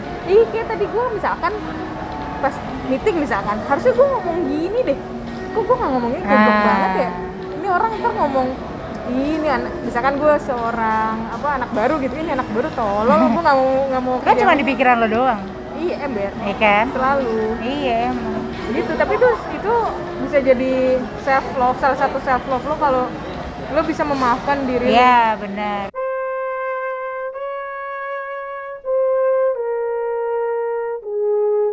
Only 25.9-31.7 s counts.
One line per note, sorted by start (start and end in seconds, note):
25.94 27.33 C5
27.33 28.80 C#5
28.83 29.55 C5
29.55 31.01 A#4
31.02 31.73 G#4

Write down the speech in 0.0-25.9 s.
iya kayak tadi gue misalkan pas meeting misalkan harusnya gue ngomong gini deh. Kok gue nggak ngomongin goblok Ah. banget ya? Ini orang ntar ngomong "Ih, ini anak misalkan gue seorang apa anak baru gitu ini anak baru tolol gue nggak mau nggak mau kan cuma di pikiran lo doang iya ember. Ya kan? Selalu. Iya emang. Gitu tapi itu itu bisa jadi self love salah satu self love lo kalau lo bisa memaafkan diri lo. iya benar.